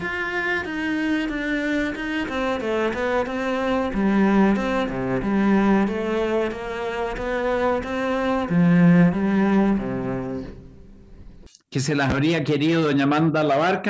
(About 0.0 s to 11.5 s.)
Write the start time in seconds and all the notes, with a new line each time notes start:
0.00 F4
0.65 D#4
1.29 D4
1.95 D#4
2.28 C4
2.60 A3
2.93 B3
3.26 C4
3.93 G3
4.56 C4
4.89 C3
5.22 G3
5.87 A3
6.51 A#3
7.17 B3
7.83 C4
8.49 F3
9.12 G3
9.78 C3